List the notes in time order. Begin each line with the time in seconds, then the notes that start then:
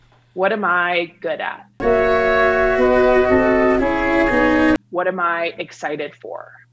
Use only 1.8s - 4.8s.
1.80 A#3 F#4 C#5 E5
2.77 B3 B4 D#5
3.29 C4 A4
3.78 C#4 E4 G#4 C#5
4.29 B3 D#4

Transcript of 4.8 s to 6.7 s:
What am I excited for?